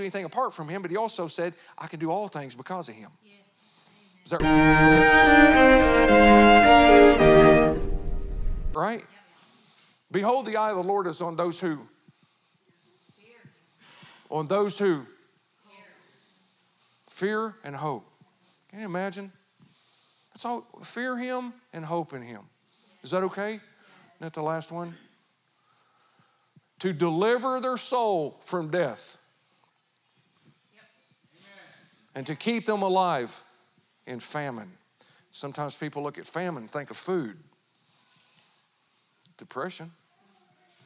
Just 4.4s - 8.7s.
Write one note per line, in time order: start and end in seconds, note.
4.40 4.97 D#3
4.40 6.62 D#4
4.40 5.51 A#4
4.40 6.07 G5
4.98 5.25 D#4
5.25 5.53 D4
5.54 5.81 C4
5.54 6.63 C5
5.81 6.07 A#3
6.07 6.63 G#3
6.07 7.17 F5
6.62 7.19 A#3
6.62 7.18 D4
6.62 6.88 A#4
6.88 7.16 G#4
7.17 7.75 D#3
7.17 7.73 A#3
7.17 7.73 G4
7.17 7.73 D#5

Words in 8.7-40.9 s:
right? Behold, the eye of the Lord is on those who, on those who Fear. fear and hope. Can you imagine? That's all fear him and hope in him. Is that okay? Isn't that the last one? To deliver their soul from death and to keep them alive in famine. Sometimes people look at famine think of food, depression.